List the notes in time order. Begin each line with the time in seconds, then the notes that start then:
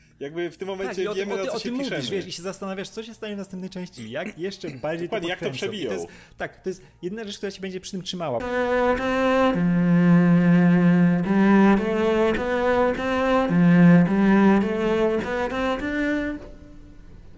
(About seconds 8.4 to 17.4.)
8.40 B3
8.98 C4
9.54 F3
11.25 G3
11.78 A3
12.36 B3
12.97 C4
13.49 F3
14.07 G3
14.62 A3
15.24 B3
15.50 C4
15.79 D4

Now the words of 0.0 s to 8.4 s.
Jakby w tym momencie tak, wiemy, o, o, na co o, tym mówisz, wiesz, i się zastanawiasz, co się stanie w następnej części, jak jeszcze bardziej Dokładnie, jak to przebiją. To jest, tak, to jest jedna rzecz, która się będzie przy tym trzymała.